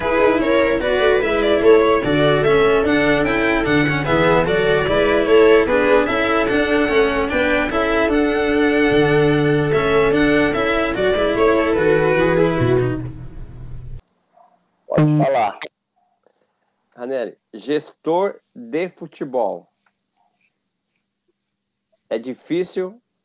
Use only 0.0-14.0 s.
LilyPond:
<<
  \new Staff \with { instrumentName = "violin" } { \time 4/4 \tempo 4 = 148 b'4 cis''4 d''4 e''8 d''8 | cis''4 d''4 e''4 fis''4 | g''4 fis''4 e''4 d''4~ | d''4 cis''4 b'4 e''4 |
fis''2 g''4 e''4 | fis''1 | e''4 fis''4 e''4 d''4 | cis''4 b'2. | }
  \new Staff \with { instrumentName = "viola" } { \time 4/4 gis'4 ais'4 b'2 | a'8 cis''8 a'2.~ | a'2 gis'4 a'4 | b'4 a'4 gis'4 a'4~ |
a'2 b'4 a'4~ | a'1~ | a'2.~ a'8 b'8 | cis''8 a'4. gis'4 fis'4 | }
  \new Staff \with { instrumentName = "cello" } { \time 4/4 e'2 fis'4 e'4~ | e'4 fis'4 cis'4 d'4 | e'4 d'8 cis'8 b4 fis'4 | e'2 d'4 e'4 |
d'4 cis'4 d'4 e'4 | d'1 | cis'4 d'4 e'4 fis'8 e'8~ | e'4 fis'4. e'4 dis'8 | }
  \new Staff \with { instrumentName = "tuba" } { \time 4/4 e'8 dis'8 cis'4 b8 a8 gis4 | a4 d4 a4 d'4 | cis'4 d4 e4 fis4 | gis4 a4 b4 cis'4 |
d'4 a4 b4 cis'4 | d'2 d2 | a4 d'4 cis'4 fis8 gis8 | a4 dis4 e4 b,4 | }
>>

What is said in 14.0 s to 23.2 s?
Pode falar. Ranielli, gestor de futebol. É difícil